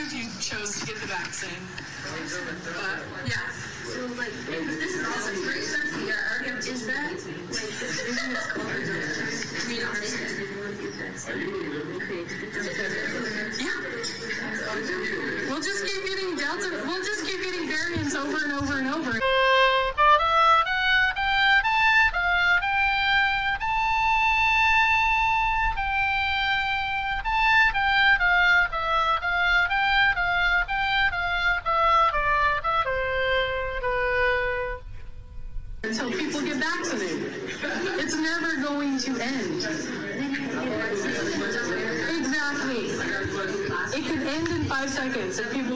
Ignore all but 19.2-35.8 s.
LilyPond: \new Staff \with { instrumentName = "oboe" } { \time 4/4 \tempo 4 = 123 c''4. d''8 e''4 fis''4 | g''4 a''4 f''4 g''4~ | g''4 a''2.~ | a''4. g''2~ g''8~ |
g''8 a''4 g''4 f''4 e''8~ | e''8 f''4 g''4 f''4 g''8~ | g''8 f''4 e''4 d''4 e''8 | c''2 b'2 | }